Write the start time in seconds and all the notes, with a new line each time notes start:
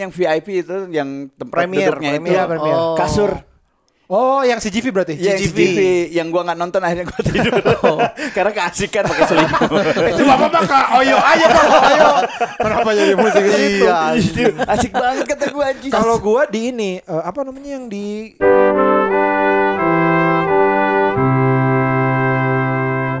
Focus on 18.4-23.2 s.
18.40 G3 B3 D4 G4
18.73 C4 A4
19.05 D4 G4 B4
19.75 E3 E4 C5
20.45 G3 D4 B4
21.14 C3 E4 C5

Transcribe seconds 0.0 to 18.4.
yang VIP itu yang tempat Premier, duduknya itu. premier. Iya, premier. Oh. Kasur. Oh yang CGV berarti. Iya, CGV. CGV. Yang gua nggak nonton akhirnya gua tidur. Karena keasikan pakai selimut. itu bapak pak kak Oyo pak Oyo. Kenapa jadi musik gitu? Iya, asik banget kata gua anjing. Kalau gua di ini eh, apa namanya yang di